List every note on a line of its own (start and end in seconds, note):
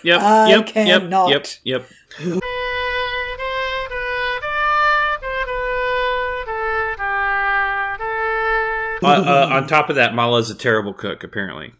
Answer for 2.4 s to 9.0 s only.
2.41 3.38 B4
3.38 3.89 C5
3.90 4.40 B4
4.41 5.18 D5
5.22 5.46 C5
5.46 6.46 B4
6.46 6.97 A4
6.97 7.99 G4
7.99 9.00 A4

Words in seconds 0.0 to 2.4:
Yep. I yep. cannot. Yep. Yep. Yep.